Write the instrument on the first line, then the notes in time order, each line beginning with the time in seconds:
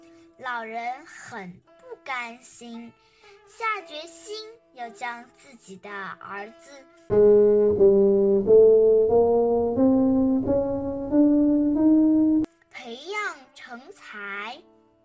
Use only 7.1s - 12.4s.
tuba
7.10 G#3
7.78 G3
8.46 A3
9.09 A#3
9.75 C4
10.45 C#4
11.11 D4
11.75 D#4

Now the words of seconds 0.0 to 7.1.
老人很不甘心，下决心要将自己的儿子